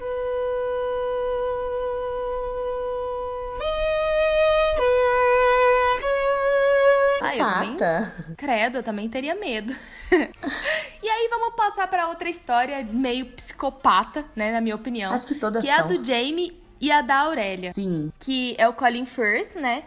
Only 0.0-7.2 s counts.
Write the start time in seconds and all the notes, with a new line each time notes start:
0.00 B4
3.60 D#5
4.78 B4
6.01 C#5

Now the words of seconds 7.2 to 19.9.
lá, eu também, credo, eu também teria medo. e aí vamos passar para outra história meio psicopata, né, na minha opinião. Acho que todas que são. é a do Jamie e a da Aurélia. Sim. Que é o Colin Firth, né?